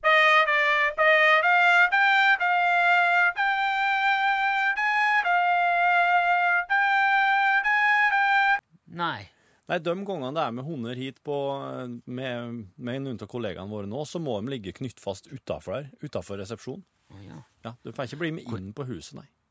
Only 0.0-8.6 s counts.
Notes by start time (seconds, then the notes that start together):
0.03 D#5
0.46 D5
0.97 D#5
1.42 F5
1.91 G5
2.39 F5
3.35 G5
4.76 G#5
5.24 F5
6.68 G5
7.63 G#5
8.11 G5